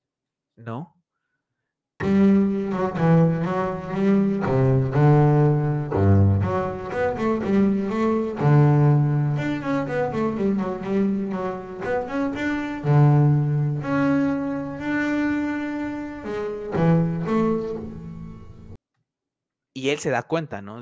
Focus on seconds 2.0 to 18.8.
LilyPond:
\new Staff \with { instrumentName = "double bass" } { \time 4/4 \tempo 4 = 122 g4. fis8 e4 fis4 | g4 c4 d2 | g,4 fis4 b8 a8 g4 | a4 d2 d'8 cis'8 |
b8 a8 g8 fis8 g4 fis4 | b8 cis'8 d'4 d2 | cis'2 d'2~ | d'4 gis4 e4 a4 | }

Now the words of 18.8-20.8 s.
Y él se da cuenta, ¿no?